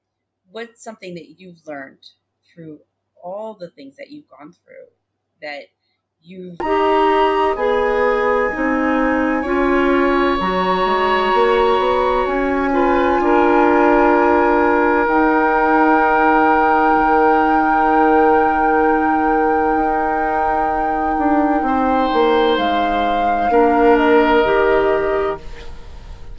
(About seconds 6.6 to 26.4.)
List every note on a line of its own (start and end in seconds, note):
6.60 7.56 D#4
6.60 7.57 G4
6.60 9.41 D#5
6.60 7.54 A#5
7.56 8.49 B3
7.56 8.51 G#4
7.56 10.37 G#5
8.52 9.44 C4
8.52 9.44 D#4
9.41 10.37 C#4
9.41 10.38 F4
9.41 12.69 C#5
10.39 10.85 F#3
10.39 12.71 F#4
10.39 12.26 A#5
10.85 11.32 G#3
11.34 11.78 A#3
11.78 12.25 B3
12.26 13.19 C#4
12.26 15.07 G#5
12.71 15.06 F4
12.71 13.20 B4
13.20 15.06 D4
13.20 21.66 A#4
15.06 16.94 D#4
15.06 23.50 D#4
15.06 22.57 G5
16.95 19.75 D#3
19.75 21.15 D#4
21.18 21.62 D4
21.62 22.08 C4
21.62 23.51 C5
22.13 22.58 A#3
22.57 23.49 G#3
22.57 23.96 F5
23.49 24.43 A#3
23.49 24.44 D4
23.49 25.38 A#4
23.96 25.37 D#5
24.44 25.38 D#3
24.44 25.38 G4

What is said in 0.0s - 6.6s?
what's something that you've learned through all the things that you've gone through that you